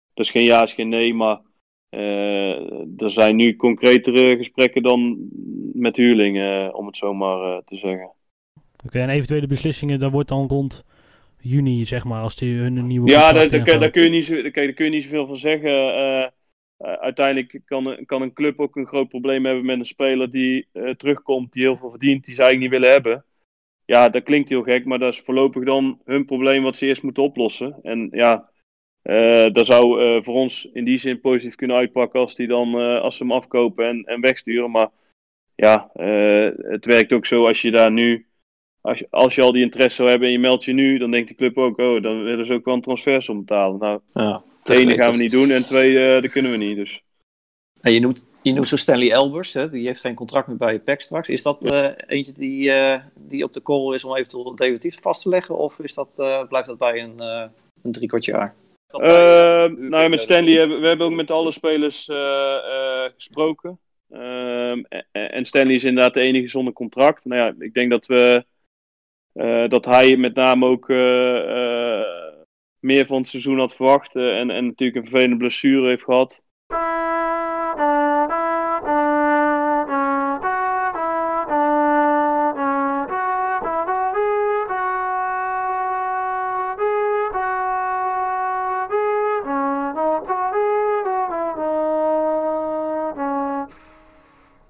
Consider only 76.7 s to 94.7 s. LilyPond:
\new Staff \with { instrumentName = "trombone" } { \time 4/4 \tempo 4 = 113 e'2 d'4 e'4 | d'2 cis'4 fis'4 | e'4 d'2 cis'4 | fis'4 e'8 fis'8 gis'4 fis'4~ |
fis'2. gis'4 | fis'2. gis'4 | cis'4 dis'8 fis'8 gis'4 fis'8 e'8 | dis'2. cis'4 | }